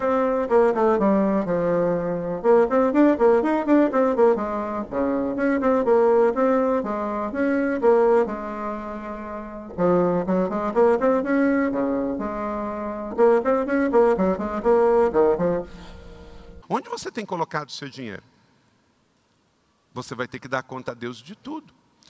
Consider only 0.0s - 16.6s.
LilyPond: \new Staff \with { instrumentName = "bassoon" } { \time 4/4 \tempo 4 = 123 c'4 ais8 a8 g4 f4~ | f4 ais8 c'8 d'8 ais8 dis'8 d'8 | c'8 ais8 gis4 cis4 cis'8 c'8 | ais4 c'4 gis4 cis'4 |
ais4 gis2. | f4 fis8 gis8 ais8 c'8 cis'4 | cis4 gis2 ais8 c'8 | cis'8 ais8 fis8 gis8 ais4 dis8 f8 | }